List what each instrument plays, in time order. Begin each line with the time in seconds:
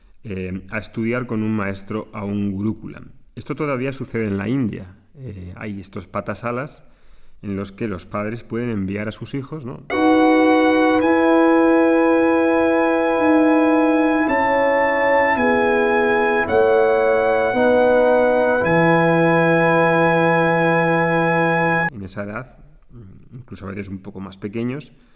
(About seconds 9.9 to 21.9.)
9.90 tuba D#4, trombone F#4, horn B4, trumpet F#5
11.00 tuba E4, trombone E4, trumpet G#5
13.17 tuba D#4
14.27 tuba C#4, horn C#5, trumpet A5
15.36 tuba B3, horn G#4, trumpet G#5
16.46 tuba A3, horn C#5, trumpet F#5
17.53 tuba B3, trombone D#4, horn B4
18.59 tuba E3, trombone E4, trumpet G#5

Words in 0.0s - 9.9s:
eh, a estudiar con un maestro a un gurukulam. Esto todavía sucede en la India. hay estos patasalas en los que los padres pueden enviar a sus hijos, ¿no?